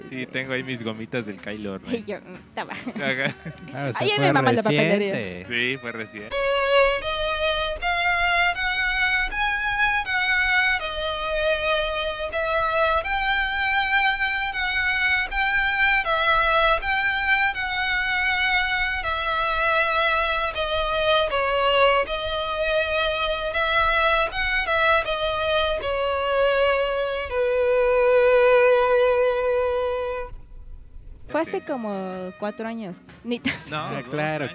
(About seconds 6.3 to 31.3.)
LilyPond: \new Staff \with { instrumentName = "violin" } { \time 4/4 \tempo 4 = 80 cis''4 dis''4 f''4 fis''4 | gis''4 fis''4 dis''2 | e''4 g''2 fis''4 | g''4 e''4 g''4 fis''4~ |
fis''4 e''2 dis''4 | cis''4 dis''2 e''4 | fis''8 e''8 dis''4 cis''2 | b'1 | }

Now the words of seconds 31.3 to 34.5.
Fue hace como cuatro años. Ni No, Ah, dos claro años.